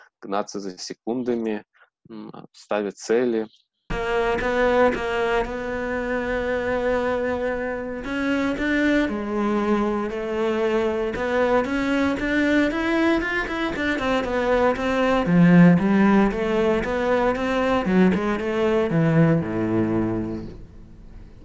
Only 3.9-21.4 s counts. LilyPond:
\new Staff \with { instrumentName = "cello" } { \time 4/4 \tempo 4 = 116 ais4 b4 ais4 b4~ | b1 | cis'4 d'4 gis2 | a2 b4 cis'4 |
d'4 e'4 f'8 e'8 d'8 c'8 | b4 c'4 f4 g4 | a4 b4 c'4 fis8 gis8 | a4 e4 a,2 | }